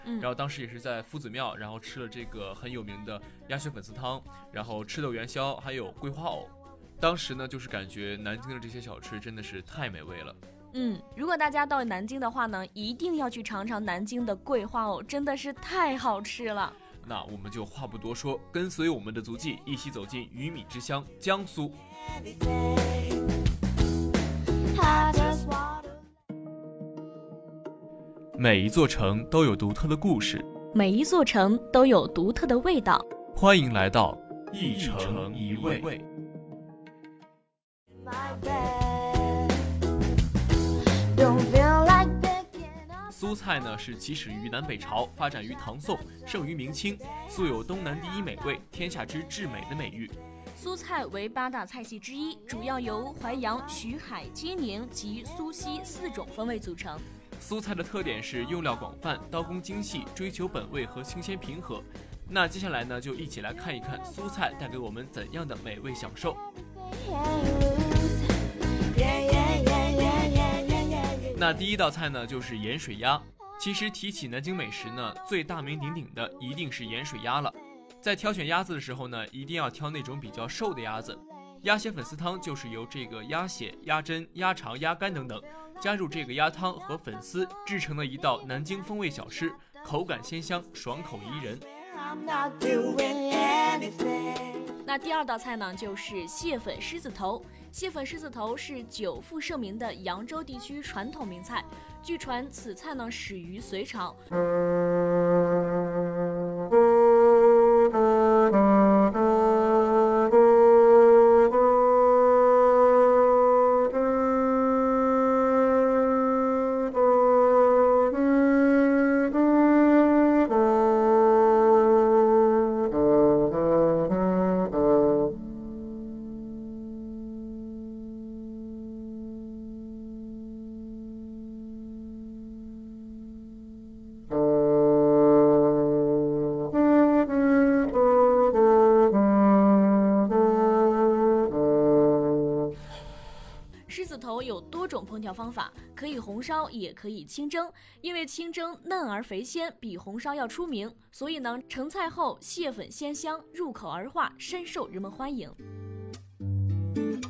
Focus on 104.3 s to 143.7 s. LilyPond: \new Staff \with { instrumentName = "bassoon" } { \time 4/4 \tempo 4 = 50 f2 ais4 a8 g8 | a4 ais4 b2 | c'2~ c'8 b4 cis'8~ | cis'8 d'4 a2 d8 |
e8 fis8 d8 a2~ a8~ | a1~ | a4 d2 d'8 cis'8 | b8 a8 g4 a4 d4 | }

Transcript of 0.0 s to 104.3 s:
嗯，然后当时也是在夫子庙，然后吃了这个很有名的鸭血粉丝汤，然后吃豆元宵，还有桂花藕。当时呢，就是感觉南京的这些小吃真的是太美味了。嗯，如果大家到南京的话呢，一定要去尝尝南京的桂花藕，真的是太好吃了。那我们就话不多说，跟随我们的足迹，一起走进鱼米之乡江苏。每一座城都有独特的故事，每一座城都有独特的味道。欢迎来到一城一味。苏菜呢是起始于南北朝，发展于唐宋，盛于明清，素有东南第一美味、天下之至美的美誉。苏菜为八大菜系之一，主要由淮扬、徐海、金宁及苏西四种风味组成。苏菜的特点是用料广泛，刀工精细，追求本味和清鲜平和。那接下来呢，就一起来看一看苏菜带给我们怎样的美味享受。那第一道菜呢，就是盐水鸭。其实提起南京美食呢，最大名鼎鼎的一定是盐水鸭了。在挑选鸭子的时候呢，一定要挑那种比较瘦的鸭子。鸭血粉丝汤就是由这个鸭血、鸭胗、鸭肠、鸭肝等等，加入这个鸭汤和粉丝制成的一道南京风味小吃，口感鲜香，爽口宜人。那第二道菜呢，就是蟹粉狮子头。蟹粉狮子头是久负盛名的扬州地区传统名菜。据传，此菜呢始于隋朝。